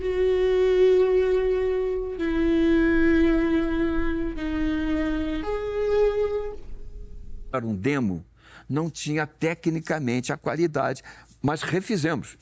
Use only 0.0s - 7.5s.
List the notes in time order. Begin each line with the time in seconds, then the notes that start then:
0.00 F#4
2.18 E4
4.36 D#4
5.42 G#4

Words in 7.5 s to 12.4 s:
era um demo, não tinha tecnicamente a qualidade, mas refizemos,